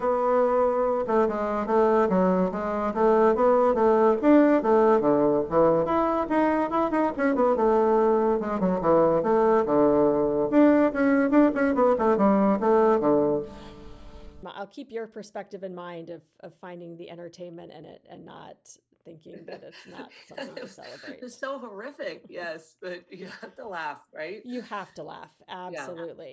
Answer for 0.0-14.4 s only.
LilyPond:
\new Staff \with { instrumentName = "bassoon" } { \time 4/4 \tempo 4 = 143 b2~ b8 a8 gis4 | a4 fis4 gis4 a4 | b4 a4 d'4 a4 | d4 e4 e'4 dis'4 |
e'8 dis'8 cis'8 b8 a2 | gis8 fis8 e4 a4 d4~ | d4 d'4 cis'4 d'8 cis'8 | b8 a8 g4 a4 d4 | }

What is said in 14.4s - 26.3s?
mind. I'll keep your perspective in mind of of finding the entertainment in it and not thinking that it's not something to celebrate. It's so horrific, yes, but you have to laugh, right? You have to laugh, absolutely.